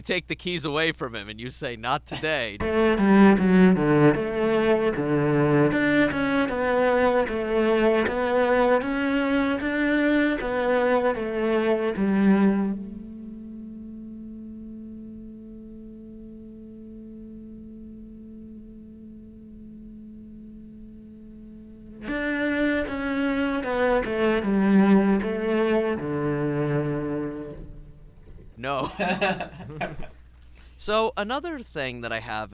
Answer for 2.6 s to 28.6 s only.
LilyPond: \new Staff \with { instrumentName = "cello" } { \time 4/4 \tempo 4 = 77 a8 g8 fis8 d8 a4 d4 | d'8 cis'8 b4 a4 b4 | cis'4 d'4 b4 a4 | g4 a2.~ |
a1~ | a1~ | a4 d'4 cis'4 b8 a8 | g4 a4 d2 | }